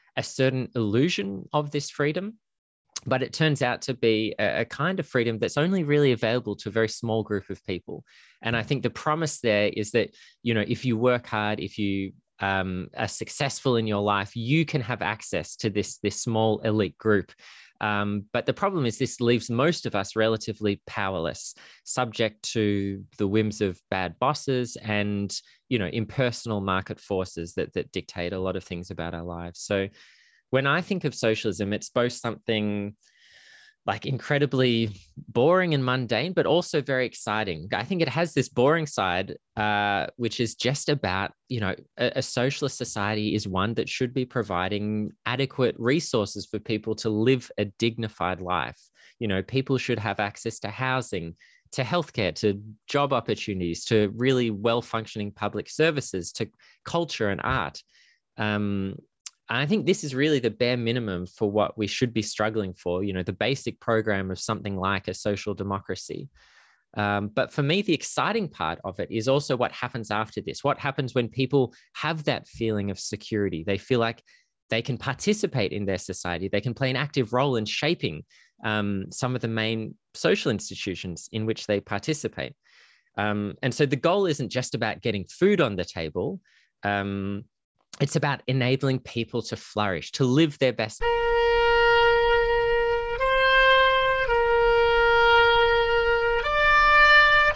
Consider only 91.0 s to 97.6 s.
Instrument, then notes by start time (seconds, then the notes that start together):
oboe
91.01 A#4
93.19 C5
94.28 A#4
96.42 D5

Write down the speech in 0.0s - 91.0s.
a certain illusion of this freedom, but it turns out to be a, a, kind of freedom that's only really available to a very small group of people. And I think the promise there is that, you know, if you work hard, if you um, are successful in your life, you can have access to this, this small elite group um, but the problem is, this leaves most of us relatively powerless, subject to the whims of bad bosses and you know impersonal market forces that that dictate a lot of things about our lives. So, when I think of socialism, it's both something like incredibly boring and mundane, but also very exciting. I think it has this boring side, uh, which is just about, you know, a, a, socialist society is one that should be providing adequate resources for people to live a dignified life. You know, people should have access to housing, to healthcare, to job opportunities, to really well functioning public services, to culture and art. Um, and I think this is really the bare minimum for what we should be struggling for, you know, the basic program of something like a social democracy. Um, but for me, the exciting part of it is also what happens after this. What happens when people have that feeling of security? They feel like they can participate in their society, they can play an active role in shaping um, some of the main social institutions in which they participate. Um, and so the goal isn't just about getting food on the table. Um, it's about enabling people to flourish, to live their best